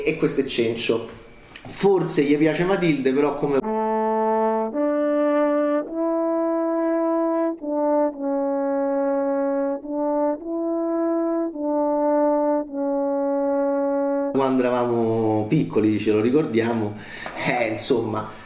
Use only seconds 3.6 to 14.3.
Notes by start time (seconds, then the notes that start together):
3.62 A3
4.73 D4
5.86 E4
7.61 D4
8.12 C#4
9.83 D4
10.39 E4
11.52 D4
12.66 C#4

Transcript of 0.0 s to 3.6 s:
e questo è Cencio. Forse gli piace Matilde, però come